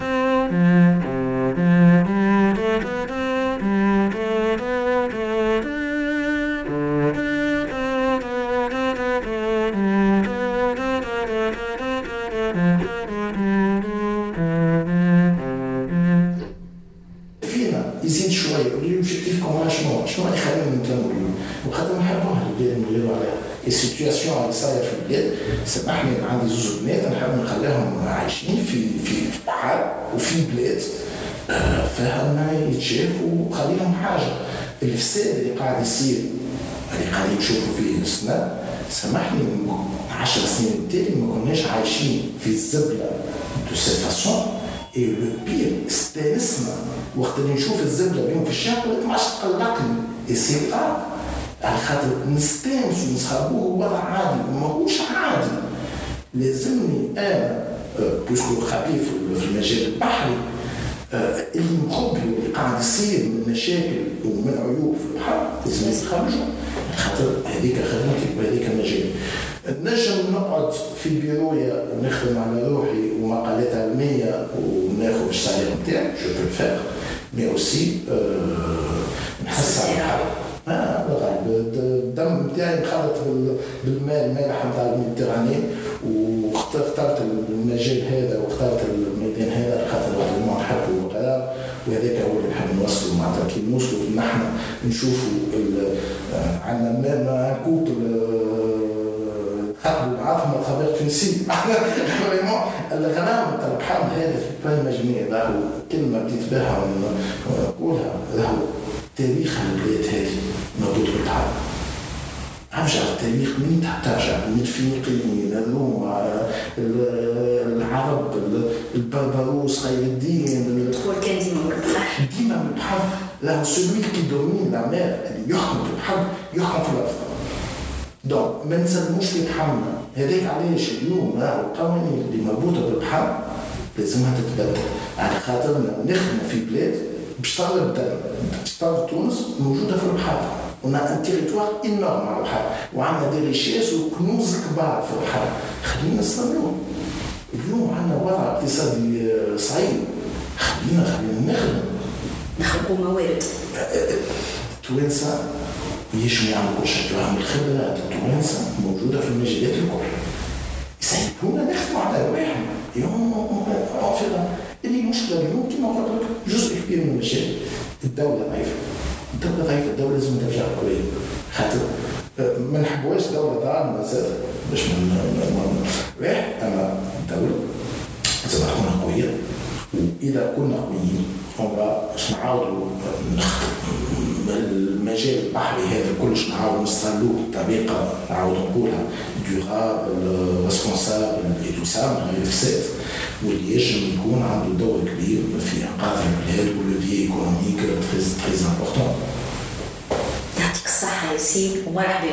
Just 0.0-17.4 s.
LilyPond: \new Staff \with { instrumentName = "cello" } { \time 4/4 \tempo 4 = 117 c'4 f4 c4 f4 | g4 a8 b8 c'4 g4 | a4 b4 a4 d'4~ | d'4 d4 d'4 c'4 |
b4 c'8 b8 a4 g4 | b4 c'8 ais8 a8 ais8 c'8 ais8 | a8 f8 ais8 gis8 g4 gis4 | e4 f4 c4 f4 | }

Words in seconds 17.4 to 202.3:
فينا يزيد شوية يقول لي l'objectif commun شنو شنو يخلينا نتلموا اليوم وخاطر نحبوها البلاد نغيروا عليها ال situation اللي صايره في البلاد سامحني عندي زوج بنات نحب نخليهم عايشين في في بحر وفي بلاد. آه، فيها ما يتشافوا وخليهم حاجة. الفساد اللي قاعد يصير اللي قاعدين نشوفوا فيه السنة سامحني عشر سنين التالي ما كناش عايشين في الزبلة. de cette façon et le pire استانسنا وقت اللي نشوف الزبلة اليوم في الشارع ما عادش تقلقني. اي سي على خاطر نستانس ونسخبوه وضع عادي ماهوش عادي. لازمني أنا parce que خبير في المجال البحري اللي مخبي واللي قاعد يصير من مشاكل ومن عيوب في البحر لازم يتخرجوا خاطر هذيك خدمتي بهذيك المجال نجم نقعد في بيرويا ونخدم على روحي ومقالات علمية وناخذ ال salaire نتاعي je peux faire mais aussi نحس على الحرب. الدم نتاعي مخلط بالماء المالح نتاع ال Méditerranée واخترت المجال هذا واخترت الميدان هذا خاطر ما وهذاك هو اللي نحب نوصلوا معناتها كي نوصلوا نحن نشوفوا عندنا ما نكوت خاطروا بعضهم ترافير تونسي فريمون الغرام تاع البحر هذا في با مجميع راهو كلمة بديت بها ونقولها راهو تاريخ البلاد هذه مربوط بالبحر ارجع التاريخ من ترجع من الفينيقيين الروم العرب البربروس خير الدين. الدخول كان ديما من البحر ديما من البحر لا celui qui domine la mer اللي يحكم في البحر يحكم في الأرض. donc ما نسلموش في بحرنا هذاك علاش اليوم راهو القوانين اللي مربوطة بالبحر لازمها تتبدل. على خاطرنا نخدموا في بلاد باش تغلب باش تونس موجودة في البحر On a un territoire énorme على البحر وعندنا des richesses وكنوز كبار في البحر خلينا نستغلوه اليوم عندنا وضع اقتصادي صعيب خلينا خلينا نخدم نخلقوا موارد التوانسه يجمع يعملوا كل شيء راهم الخبرات التوانسه موجوده في المجالات الكل يساعدونا نخدموا على رواحنا اليوم اللي المشكلة اليوم كما قلت لك جزء كبير من المشاكل الدولة ضعيفه الدولة ضعيفة الدولة لازم ترجع قوية. خاطر ما نحبوهاش دولة ظالمة زاد باش من واحد أما الدولة لازم تكون قوية. وإذا كنا قويين باش نعاودوا المجال البحري هذا كلش نعاودوا نستغلوه بطريقة نعاود نقولها. durable responsable et tout ça من غير فساد واللي يجب يكون عنده دور كبير في انقاذ البلاد و l'effet économique très très important يعطيك الصحة يا سي ومرحبا